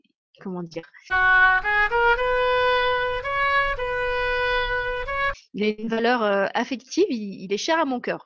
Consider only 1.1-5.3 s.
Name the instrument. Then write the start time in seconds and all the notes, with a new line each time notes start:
oboe
1.10 F#4
1.63 G#4
1.90 A#4
2.16 B4
3.23 C#5
3.77 B4
5.06 C#5